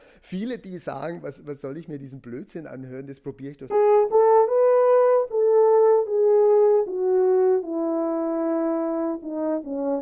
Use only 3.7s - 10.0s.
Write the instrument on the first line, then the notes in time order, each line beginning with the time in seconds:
horn
3.70 G#4
4.10 A4
4.47 B4
5.30 A4
6.06 G#4
6.87 F#4
7.62 E4
9.22 D#4
9.64 C#4